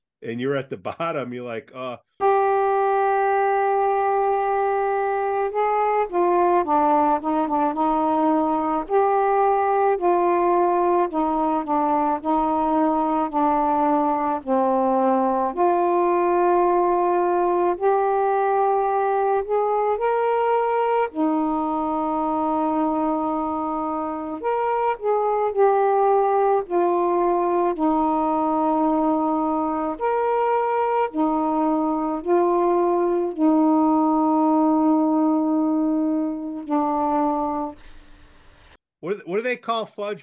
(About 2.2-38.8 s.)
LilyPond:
\new Staff \with { instrumentName = "saxophone" } { \time 4/4 \tempo 4 = 54 g'2. gis'8 f'8 | d'8 dis'16 d'16 dis'4 g'4 f'4 | dis'8 d'8 dis'4 d'4 c'4 | f'2 g'4. gis'8 |
ais'4 dis'2. | ais'8 gis'8 g'4 f'4 dis'4~ | dis'4 ais'4 dis'4 f'4 | dis'2. d'4 | }